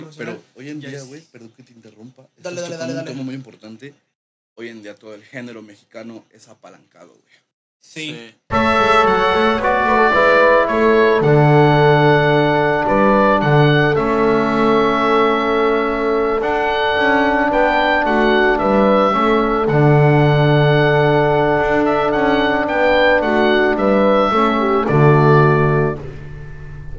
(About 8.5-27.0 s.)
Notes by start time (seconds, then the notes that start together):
8.50 A3 A4 C#5 E5
8.79 G#3
9.05 F#3 F#5
9.34 A3
9.58 B3 F#4 D5
9.84 A3 B4
9.97 A4
10.12 G#3 E4 B4
10.67 A3 A4 C#5
11.20 D3 D4 F#5
12.86 G3 B4 D5
13.41 D3 A4 F#5
13.95 A3 C#4 E5
16.41 D4 F#5
16.97 C#4
17.50 B3 B4 G5
18.05 A3 F#4 F#5
18.58 G3 B4 E5
19.11 A3 C#4 A4
19.68 D3 D4 F#5
21.60 D4
21.85 E5
22.11 C#4 F#5
22.66 B3 B4 G5
23.21 A3 F#4 F#5
23.75 G3 B4 E5
24.30 A3 C#4 A4
24.59 G4
24.87 D3 A3 F#4 D5